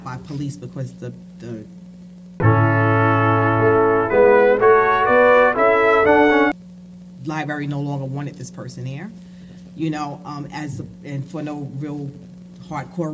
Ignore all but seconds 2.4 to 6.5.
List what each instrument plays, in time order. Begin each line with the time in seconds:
2.40 tuba A2, trombone C#4, horn E4, trumpet A4
3.59 tuba A3
4.09 tuba G#3, trombone B3, trumpet B4
4.58 tuba A3, trombone F#4, horn A4, trumpet C#5
5.04 tuba B3, horn B4, trumpet D5
5.54 tuba C#4, trombone E4, horn A4, trumpet E5
6.03 trombone D4, tuba D4, trumpet F#5
6.30 trombone C#4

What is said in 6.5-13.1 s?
library no longer wanted this person there, you know, um, as and for no real hardcore